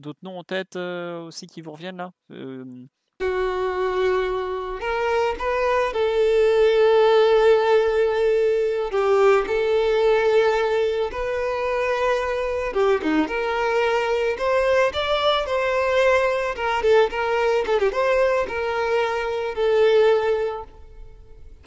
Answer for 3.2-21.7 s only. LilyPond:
\new Staff \with { instrumentName = "violin" } { \time 4/4 \tempo 4 = 110 fis'2. ais'4 | b'4 a'2.~ | a'2~ a'8 g'4 a'8~ | a'2~ a'8 b'4.~ |
b'4. g'8 dis'8 ais'4.~ | ais'8 c''4 d''4 c''4.~ | c''8 ais'8 a'8 ais'4 a'16 g'16 c''4 | ais'2 a'2 | }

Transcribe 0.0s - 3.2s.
noms en tête euh, aussi qui vous reviennent là? Euh,